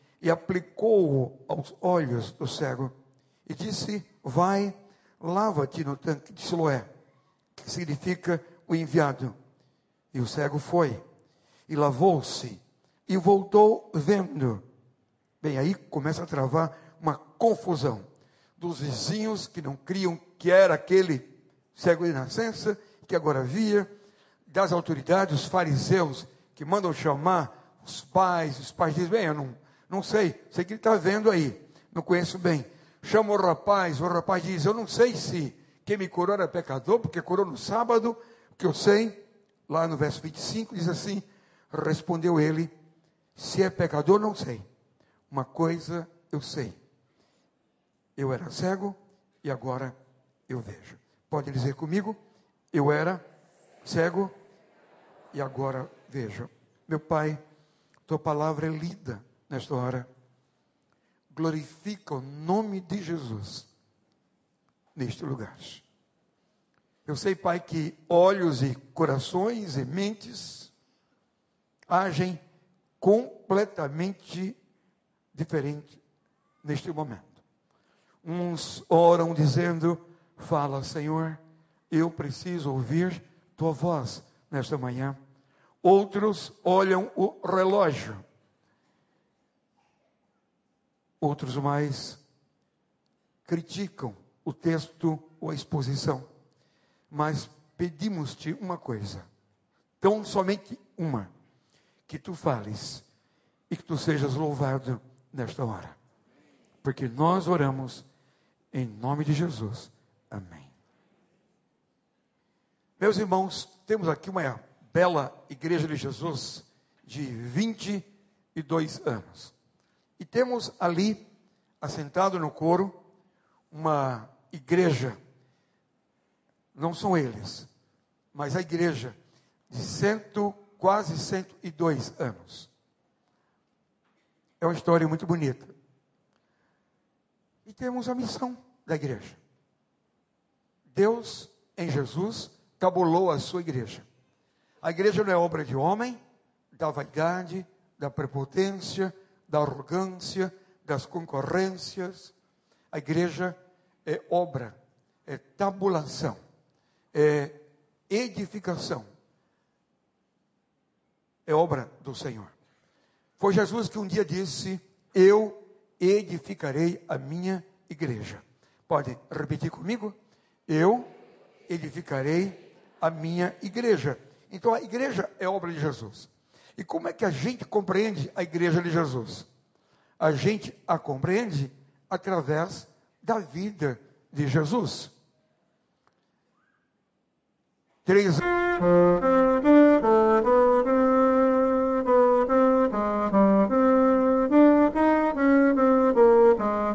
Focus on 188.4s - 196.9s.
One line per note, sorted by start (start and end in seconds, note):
188.40 188.79 F4
188.79 189.20 F3
189.20 189.61 C4
189.63 190.01 D4
190.01 190.42 A3
190.43 190.83 B3
190.83 192.04 C4
192.04 192.45 B3
192.48 192.88 C4
192.91 193.31 G#3
193.31 193.68 G3
193.68 194.49 C4
194.49 194.90 D4
194.94 195.34 D#4
195.34 195.75 C#4
195.75 196.14 C4
196.14 196.55 A#3
196.58 196.95 G#3